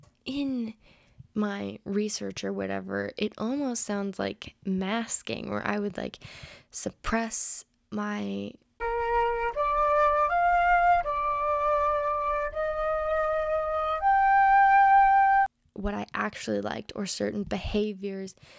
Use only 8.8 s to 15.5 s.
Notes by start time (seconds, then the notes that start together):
8.80 A#4
9.55 D5
10.29 F5
11.03 D5
12.51 D#5
14.00 G5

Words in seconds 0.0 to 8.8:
in my research or whatever, it almost sounds like masking where I would like suppress my